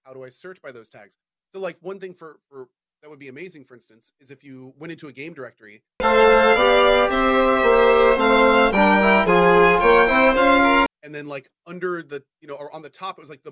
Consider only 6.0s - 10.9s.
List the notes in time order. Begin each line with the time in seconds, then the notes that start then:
6.00 A3 A4 C5 F5
6.54 B3 G4 D5
7.09 C4 C5 E5
7.62 A#3
8.16 A3 C4 F5
8.71 G3 D4 A#4 G5
9.01 E4
9.25 F3 F4 G#4 G#5
9.80 A#3 C#5 G5
10.06 C4 E4 C5
10.34 C#4 F4 F5
10.63 A#4